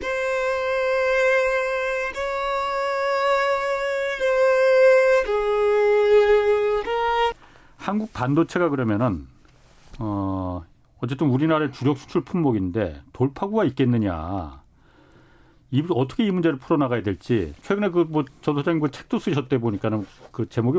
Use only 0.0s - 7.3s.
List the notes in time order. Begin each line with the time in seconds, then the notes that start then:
0.01 C5
2.14 C#5
4.19 C5
5.25 G#4
6.85 A#4